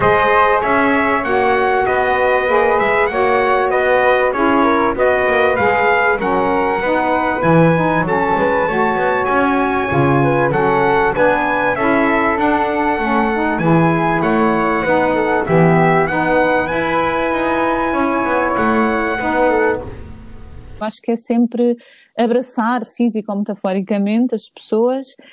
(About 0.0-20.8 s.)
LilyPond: <<
  \new Staff \with { instrumentName = "trumpet" } { \time 4/4 \tempo 4 = 97 dis''4 e''4 fis''4 dis''4~ | dis''8 e''8 fis''4 dis''4 cis''4 | dis''4 f''4 fis''2 | gis''4 a''2 gis''4~ |
gis''4 fis''4 gis''4 e''4 | fis''2 gis''4 fis''4~ | fis''4 e''4 fis''4 gis''4~ | gis''2 fis''2 | }
  \new Staff \with { instrumentName = "flute" } { \time 4/4 c''4 cis''2 b'4~ | b'4 cis''4 b'4 gis'8 ais'8 | b'2 ais'4 b'4~ | b'4 a'8 b'8 cis''2~ |
cis''8 b'8 a'4 b'4 a'4~ | a'2 gis'4 cis''4 | b'8 a'8 g'4 b'2~ | b'4 cis''2 b'8 a'8 | }
  \new Staff \with { instrumentName = "saxophone" } { \time 4/4 gis'2 fis'2 | gis'4 fis'2 e'4 | fis'4 gis'4 cis'4 dis'4 | e'8 dis'8 cis'4 fis'2 |
f'4 cis'4 d'4 e'4 | d'4 cis'8 dis'8 e'2 | dis'4 b4 dis'4 e'4~ | e'2. dis'4 | }
  \new Staff \with { instrumentName = "double bass" } { \time 4/4 gis4 cis'4 ais4 b4 | ais8 gis8 ais4 b4 cis'4 | b8 ais8 gis4 fis4 b4 | e4 fis8 gis8 a8 b8 cis'4 |
cis4 fis4 b4 cis'4 | d'4 a4 e4 a4 | b4 e4 b4 e'4 | dis'4 cis'8 b8 a4 b4 | }
>>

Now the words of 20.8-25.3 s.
acho que é sempre abraçar físico ou metaforicamente as pessoas